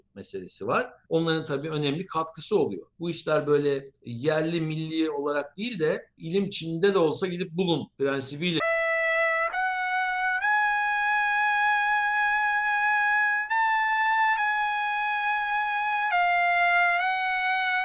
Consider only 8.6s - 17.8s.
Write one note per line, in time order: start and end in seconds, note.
8.60 9.48 E5
9.52 10.40 F#5
10.40 13.49 G#5
13.49 14.37 A5
14.37 16.11 G#5
16.11 16.99 F5
16.99 17.85 F#5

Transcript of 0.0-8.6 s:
meselesi var. Onların tabii önemli katkısı oluyor. Bu işler böyle yerli milli olarak değil de ilim Çin'de de olsa gidip bulun prensibiyle